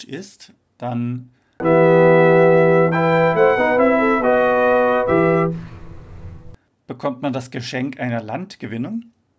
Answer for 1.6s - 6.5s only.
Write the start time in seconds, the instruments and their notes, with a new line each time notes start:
1.60 tuba E3, trombone B3, horn G4, trumpet E5
2.91 trombone E4, horn B4, trumpet G5
3.34 tuba A3, horn C5, trumpet F#5
3.56 tuba B3, trombone D#4, horn B4
3.77 tuba C4, trombone E4, trumpet E5
3.98 horn A4
4.19 tuba B3, trombone F#4, horn B4, trumpet D#5
5.06 tuba E3, trombone G4, trumpet E5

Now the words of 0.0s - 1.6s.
ist, dann